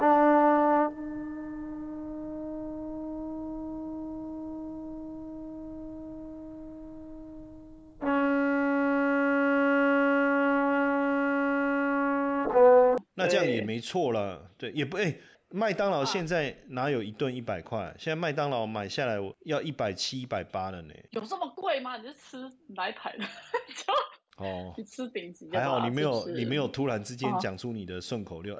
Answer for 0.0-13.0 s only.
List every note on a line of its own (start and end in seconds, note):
0.00 0.89 D4
0.89 8.01 D#4
8.01 12.49 C#4
12.53 12.97 B3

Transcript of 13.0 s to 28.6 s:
那这样也没错了，对，也不哎。麦当劳现在哪有一顿一百块？现在麦当劳买下来要一百七、一百八了呢。有这么贵吗？你是吃来牌的？哦，你吃顶级。还好你没有，你没有突然之间讲出你的顺口溜。